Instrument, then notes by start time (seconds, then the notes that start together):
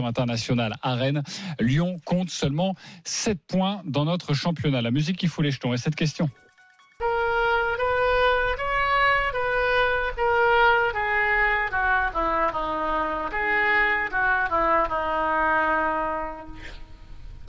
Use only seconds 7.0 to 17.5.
oboe
7.00 A#4
7.78 B4
8.57 C#5
9.33 B4
10.17 A#4
10.93 G#4
11.70 F#4
12.13 E4
12.52 D#4
13.31 G#4
14.11 F#4
14.49 E4
14.88 D#4